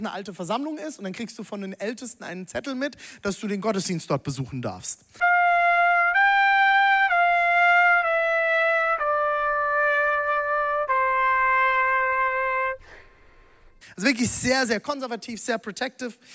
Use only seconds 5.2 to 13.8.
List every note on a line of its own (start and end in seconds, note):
5.20 6.14 F5
6.14 7.09 G5
7.09 8.03 F5
8.03 8.98 E5
8.98 10.88 D5
10.88 12.78 C5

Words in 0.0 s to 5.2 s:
eine alte Versammlung ist. Und dann kriegst du von den Ältesten einen Zettel mit, dass du den Gottesdienst dort besuchen darfst.